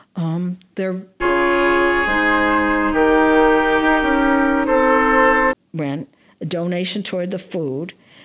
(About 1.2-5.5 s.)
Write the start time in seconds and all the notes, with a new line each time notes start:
1.20 C#3 F4 G#4 C#5
2.06 G#3 D#4 C5
2.92 D#3 G4 A#4
3.81 D#4
4.02 C#4
4.66 C4 A4 C5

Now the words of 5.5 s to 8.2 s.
rent, a donation toward the food,